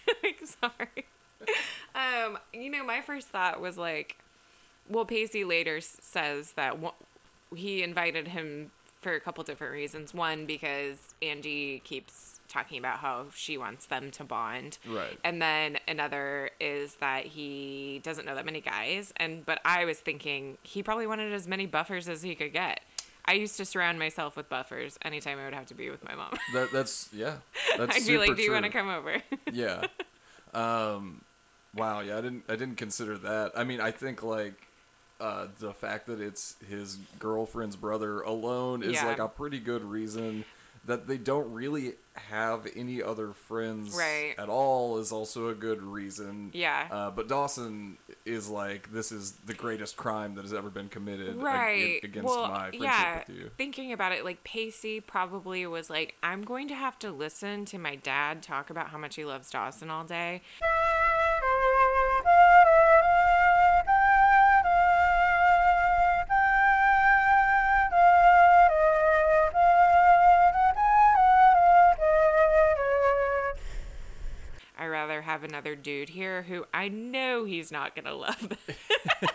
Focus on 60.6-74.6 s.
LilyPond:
\new Staff \with { instrumentName = "flute" } { \time 4/4 \tempo 4 = 148 e''2 c''2 | f''4 e''4 f''2 | g''2 f''2~ | f''2 g''2~ |
g''2 f''2 | dis''2 f''2~ | f''8 fis''8 gis''4 fis''4 f''4 | dis''2 cis''2 | }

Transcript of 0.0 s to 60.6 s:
sorry. Um, you know, my first thought was like, well, Pacey later says that he invited him for a couple different reasons. One, because Andie keeps talking about how she wants them to bond. Right. And then another is that he doesn't know that many guys. And but I was thinking he probably wanted as many buffers as he could get. I used to surround myself with buffers anytime I would have to be with my mom. That, that's yeah. That's I'd be like, "Do you want to come over?" Yeah. Um, wow. Yeah, I didn't. I didn't consider that. I mean, I think like uh, the fact that it's his girlfriend's brother alone is Yeah. like a pretty good reason that they don't really have any other friends Right. at all is also a good reason. Yeah. Uh, but Dawson is like, this is the greatest crime that has ever been committed ag- right. against well, my friendship yeah. with you. Thinking about it, like Pacey probably was like, "I'm going to have to listen to my dad talk about how much he loves Dawson all day.